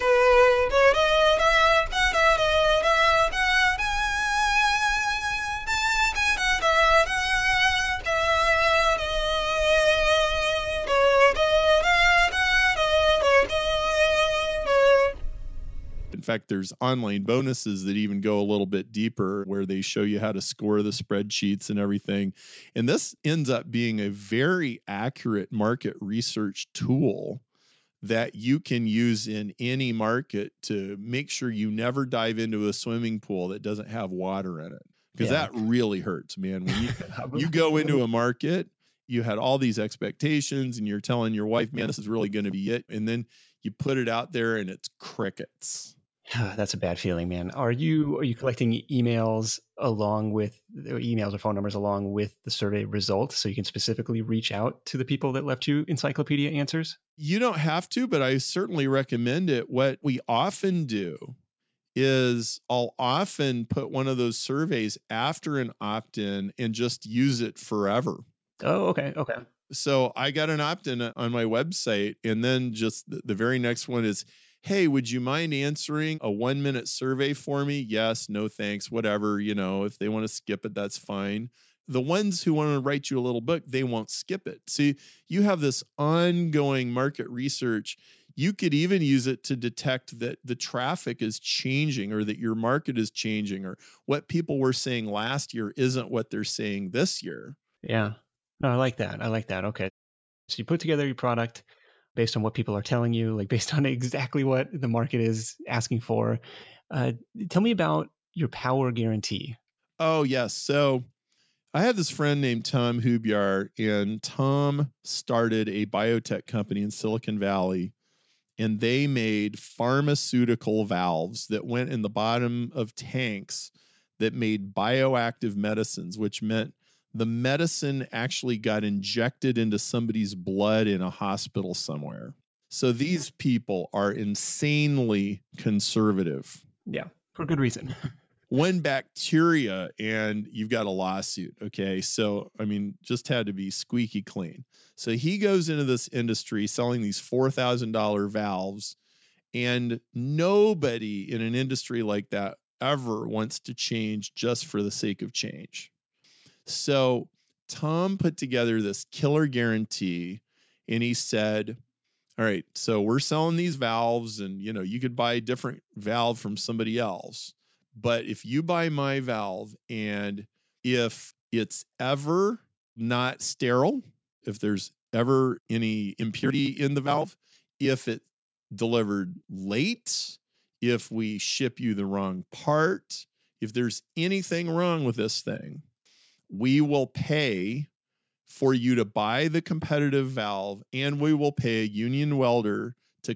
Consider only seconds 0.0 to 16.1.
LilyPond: \new Staff \with { instrumentName = "violin" } { \time 4/4 \tempo 4 = 127 b'4. cis''8 dis''4 e''4 | fis''8 e''8 dis''4 e''4 fis''4 | gis''1 | a''4 gis''8 fis''8 e''4 fis''4~ |
fis''4 e''2 dis''4~ | dis''2. cis''4 | dis''4 f''4 fis''4 dis''4 | cis''8 dis''2~ dis''8 cis''4 | }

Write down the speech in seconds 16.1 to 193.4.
In fact, there's online bonuses that even go a little bit deeper where they show you how to score the spreadsheets and everything. And this ends up being a very accurate market research tool that you can use in any market to make sure you never dive into a swimming pool that doesn't have water in it. Because yeah. that really hurts, man. When you, you go into a market you had all these expectations and you're telling your wife, man, this is really going to be it. And then you put it out there and it's crickets. That's a bad feeling, man. Are you are you collecting emails along with uh, emails or phone numbers along with the survey results so you can specifically reach out to the people that left you encyclopedia answers? You don't have to, but I certainly recommend it. What we often do is I'll often put one of those surveys after an opt-in and just use it forever. Oh, okay. Okay. So I got an opt in uh, on my website. And then just the very next one is, Hey, would you mind answering a one minute survey for me? Yes, no thanks, whatever. You know, if they want to skip it, that's fine. The ones who want to write you a little book, they won't skip it. See, you have this ongoing market research. You could even use it to detect that the traffic is changing or that your market is changing or what people were saying last year isn't what they're saying this year. Yeah. No, I like that. I like that. Okay. So you put together your product based on what people are telling you, like based on exactly what the market is asking for. Uh, tell me about your power guarantee. Oh, yes. So I had this friend named Tom Hubyar, and Tom started a biotech company in Silicon Valley. And they made pharmaceutical valves that went in the bottom of tanks that made bioactive medicines, which meant the medicine actually got injected into somebody's blood in a hospital somewhere. So these people are insanely conservative. Yeah, for good reason. when bacteria, and you've got a lawsuit. Okay. So, I mean, just had to be squeaky clean. So he goes into this industry selling these $4,000 valves, and nobody in an industry like that ever wants to change just for the sake of change. So Tom put together this killer guarantee and he said, all right, so we're selling these valves and you know, you could buy a different valve from somebody else. But if you buy my valve and if it's ever not sterile, if there's ever any impurity in the valve, if it delivered late, if we ship you the wrong part, if there's anything wrong with this thing, we will pay for you to buy the competitive valve and we will pay a union welder to